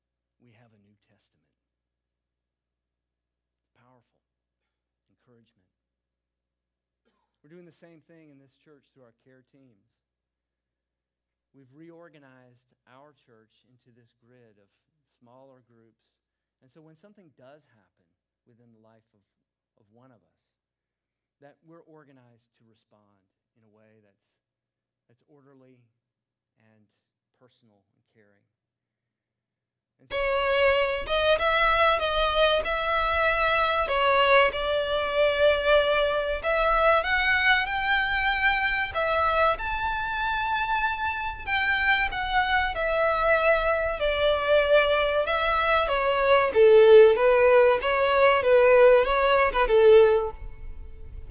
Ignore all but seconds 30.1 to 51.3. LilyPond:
\new Staff \with { instrumentName = "violin" } { \time 4/4 \tempo 4 = 95 cis''4. dis''8 e''4 dis''4 | e''2 cis''4 d''4~ | d''2 e''4 fis''4 | g''2 e''4 a''4~ |
a''2 g''4 fis''4 | e''2 d''2 | e''4 cis''4 a'4 b'4 | cis''4 b'4 cis''8. b'16 a'4 | }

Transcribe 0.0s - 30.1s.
we have a New Testament. It's powerful. Encouragement. We're doing the same thing in this church through our care teams. We've reorganized our church into this grid of smaller groups. And so when something does happen within the life of, of one of us, that we're organized to respond in a way that's, that's orderly and personal and caring. And